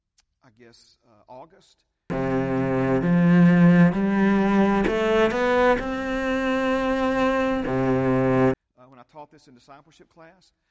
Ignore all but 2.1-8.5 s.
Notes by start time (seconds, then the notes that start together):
2.10 C3
3.01 F3
3.92 G3
4.87 A3
5.31 B3
5.79 C4
7.66 C3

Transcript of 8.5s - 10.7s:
uh, when I taught this in discipleship class.